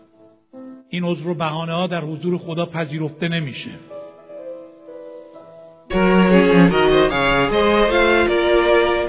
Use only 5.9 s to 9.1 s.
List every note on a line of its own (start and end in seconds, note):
5.90 6.50 F#3
5.90 6.29 F#4
5.90 6.30 A#4
5.90 6.70 C#5
6.30 6.70 C#4
6.30 6.69 G#4
6.50 6.70 F3
6.69 7.10 D#3
6.69 7.10 F#4
6.69 6.89 A#4
6.69 7.09 D#5
6.91 7.10 C5
7.09 7.50 C#3
7.09 7.89 G#4
7.09 7.50 C#5
7.09 7.49 F5
7.50 7.86 G#3
7.50 8.27 C5
7.50 7.90 D#5
7.86 8.26 A3
7.86 9.09 F4
7.86 8.27 F5
8.27 9.08 A#3
8.27 9.07 A#4
8.27 9.07 D5